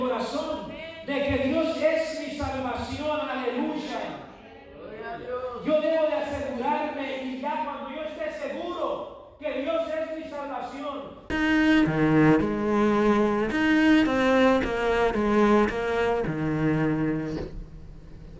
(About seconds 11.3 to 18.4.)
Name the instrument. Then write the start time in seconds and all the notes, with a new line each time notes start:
cello
11.30 D#4
11.86 D#3
12.40 G#3
13.50 D#4
14.06 C4
14.64 A#3
15.13 G#3
15.69 A#3
16.26 D#3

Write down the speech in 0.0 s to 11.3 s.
corazón de que Dios es mi salvación. Aleluya. Yo debo de asegurarme y ya cuando yo esté seguro que Dios es mi salvación,